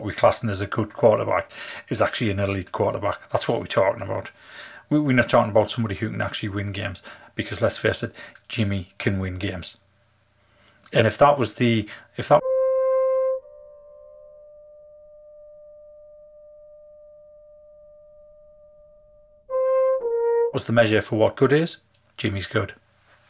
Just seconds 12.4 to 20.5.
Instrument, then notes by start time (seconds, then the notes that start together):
horn
12.40 C5
13.42 D5
19.49 C5
20.01 A#4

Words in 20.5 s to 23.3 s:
was the measure for what good is, Jimmy's good.